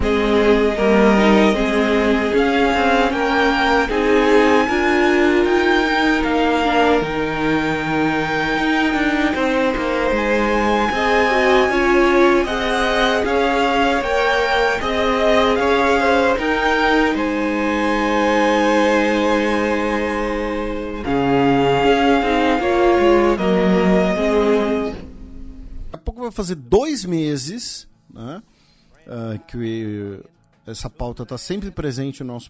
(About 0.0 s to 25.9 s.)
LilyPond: <<
  \new Staff \with { instrumentName = "violin" } { \time 4/4 \tempo 4 = 77 dis''2. f''4 | g''4 gis''2 g''4 | f''4 g''2.~ | g''4 gis''2. |
fis''4 f''4 g''4 dis''4 | f''4 g''4 gis''2~ | gis''2. f''4~ | f''2 dis''2 | }
  \new Staff \with { instrumentName = "violin" } { \time 4/4 gis'4 ais'4 gis'2 | ais'4 gis'4 ais'2~ | ais'1 | c''2 dis''4 cis''4 |
dis''4 cis''2 dis''4 | cis''8 c''8 ais'4 c''2~ | c''2. gis'4~ | gis'4 cis''4 ais'4 gis'4 | }
  \new Staff \with { instrumentName = "viola" } { \time 4/4 c'4 ais8 dis'8 c'4 cis'4~ | cis'4 dis'4 f'4. dis'8~ | dis'8 d'8 dis'2.~ | dis'2 gis'8 fis'8 f'4 |
gis'2 ais'4 gis'4~ | gis'4 dis'2.~ | dis'2. cis'4~ | cis'8 dis'8 f'4 ais4 c'4 | }
  \new Staff \with { instrumentName = "cello" } { \time 4/4 gis4 g4 gis4 cis'8 c'8 | ais4 c'4 d'4 dis'4 | ais4 dis2 dis'8 d'8 | c'8 ais8 gis4 c'4 cis'4 |
c'4 cis'4 ais4 c'4 | cis'4 dis'4 gis2~ | gis2. cis4 | cis'8 c'8 ais8 gis8 fis4 gis4 | }
>>